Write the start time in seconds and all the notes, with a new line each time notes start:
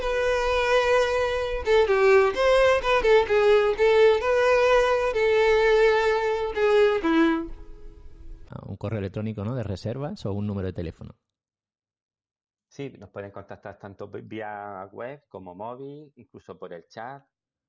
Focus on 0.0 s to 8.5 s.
0.00 B4
1.65 A4
1.87 G4
2.34 C5
2.82 B4
3.02 A4
3.27 G#4
3.77 A4
4.20 B4
5.13 A4
6.55 G#4
7.02 E4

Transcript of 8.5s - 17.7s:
un correo electrónico, ¿no? De reservas o un número de teléfono. Sí, nos pueden contactar tanto vía web como móvil, incluso por el chat.